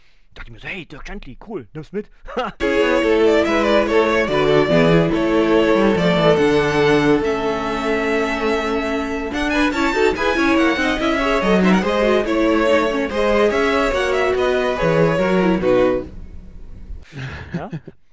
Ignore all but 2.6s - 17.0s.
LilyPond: <<
  \new Staff \with { instrumentName = "violin" } { \time 4/4 \tempo 4 = 143 cis''4. d''8 e''8 d''8 cis''4 | d''2 cis''2 | d''4 fis''2 e''4~ | e''1 |
fis''8 gis''8 a''4 gis''4 fis''4 | e''4 dis''8 e''16 fis''16 dis''4 cis''4~ | cis''4 dis''4 e''4 fis''8 e''8 | dis''4 cis''2 b'4 | }
  \new Staff \with { instrumentName = "violin" } { \time 4/4 gis'4 a'4 b'4 a'8 cis''8 | b'8 a'8 gis'4 a'2~ | a'1~ | a'1~ |
a'8 b'8 cis''8 a'8 b'8 cis''4 dis''8~ | dis''8 cis''4 c''16 ais'16 c''4 cis''4~ | cis''4 c''4 cis''2 | b'2 ais'4 fis'4 | }
  \new Staff \with { instrumentName = "viola" } { \time 4/4 e'1 | fis'4 b8 e'2~ e'8 | a4 d'2 cis'4~ | cis'1 |
d'4 e'8 fis'8 gis'8 e'4 dis'8 | e'8 gis'8 a'8 dis'8 gis'8 fis'8 e'4 | dis'8 cis'8 gis'2 fis'4~ | fis'4 gis'4 fis'8 e'8 dis'4 | }
  \new Staff \with { instrumentName = "cello" } { \time 4/4 cis'8 b8 a4 gis4 a4 | d4 e4 a4. g8 | f8 e8 d2 a4~ | a1 |
d'4 cis'8 dis'8 e'8 cis'8 ais8 c'8 | cis'4 fis4 gis4 a4~ | a4 gis4 cis'4 ais4 | b4 e4 fis4 b,4 | }
>>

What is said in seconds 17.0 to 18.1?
ja?